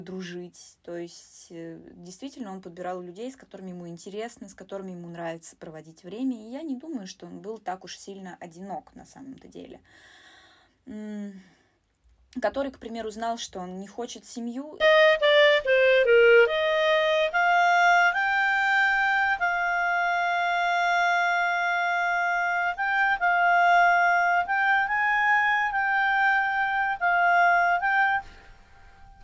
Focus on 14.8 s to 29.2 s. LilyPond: \new Staff \with { instrumentName = "clarinet" } { \time 4/4 \tempo 4 = 143 dis''4 d''4 c''4 ais'4 | dis''2 f''2 | g''2. f''4~ | f''1~ |
f''2. g''4 | f''2. g''4 | gis''2 g''2~ | g''4 f''2 g''4 | }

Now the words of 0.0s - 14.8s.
дружить. То есть э, действительно он подбирал людей, с которыми ему интересно, с которыми ему нравится проводить время. И я не думаю, что он был так уж сильно одинок на самом-то деле. Который, к примеру, знал, что он не хочет семью,